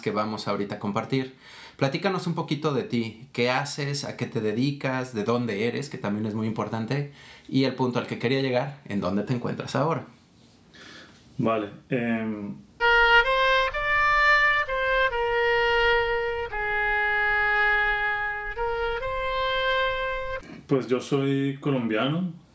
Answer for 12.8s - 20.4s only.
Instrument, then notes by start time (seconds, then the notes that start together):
oboe
12.80 A#4
13.24 C5
13.73 D5
14.67 C5
15.11 A#4
16.50 G#4
18.56 A#4
19.00 C5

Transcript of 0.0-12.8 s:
que vamos ahorita a compartir, platícanos un poquito de ti, qué haces, a qué te dedicas, de dónde eres, que también es muy importante, y el punto al que quería llegar, en dónde te encuentras ahora. Vale, em,